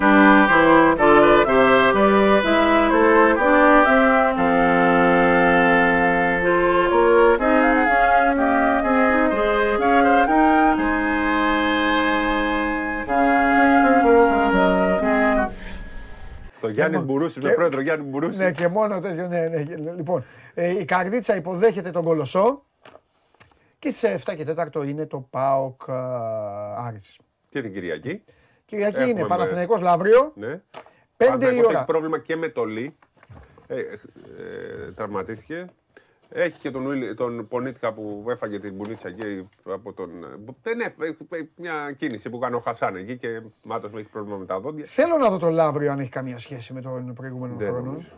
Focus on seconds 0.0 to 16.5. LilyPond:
<<
  \new Staff \with { instrumentName = "flute" } { \time 4/4 \tempo 4 = 124 b'4 c''4 d''4 e''4 | d''4 e''4 c''4 d''4 | e''4 f''2.~ | f''4~ f''16 c''4 cis''4 dis''8 f''16 |
fis''16 f''4 dis''2~ dis''8.~ | dis''16 f''4 g''4 gis''4.~ gis''16~ | gis''2. f''4~ | f''2 dis''2 | }
  \new Staff \with { instrumentName = "oboe" } { \time 4/4 g'2 a'8 b'8 c''4 | b'2 a'4 g'4~ | g'4 a'2.~ | a'2~ a'16 ais'4 gis'8.~ |
gis'4~ gis'16 g'4 gis'4 c''8.~ | c''16 cis''8 c''8 ais'4 c''4.~ c''16~ | c''2. gis'4~ | gis'4 ais'2 gis'8. fis'16 | }
  \new Staff \with { instrumentName = "clarinet" } { \time 4/4 d'4 e'4 f'4 g'4~ | g'4 e'2 d'4 | c'1~ | c'4~ c'16 f'2 dis'8.~ |
dis'16 cis'4 ais4 c'8 dis'8 gis'8.~ | gis'4~ gis'16 dis'2~ dis'8.~ | dis'2. cis'4~ | cis'2. c'4 | }
  \new Staff \with { instrumentName = "bassoon" } { \time 4/4 g4 e4 d4 c4 | g4 gis4 a4 b4 | c'4 f2.~ | f2~ f16 ais4 c'8.~ |
c'16 cis'2 c'4 gis8.~ | gis16 cis'4 dis'4 gis4.~ gis16~ | gis2. cis4 | cis'8 c'8 ais8 gis8 fis4 gis4 | }
>>